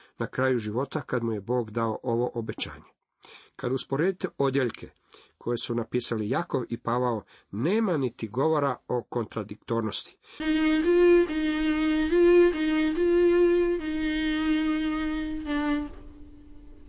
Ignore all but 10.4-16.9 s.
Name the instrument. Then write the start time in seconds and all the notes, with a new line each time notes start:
viola
10.40 D#4
10.84 F4
11.28 D#4
12.10 F4
12.53 D#4
12.95 F4
13.79 D#4
15.45 D4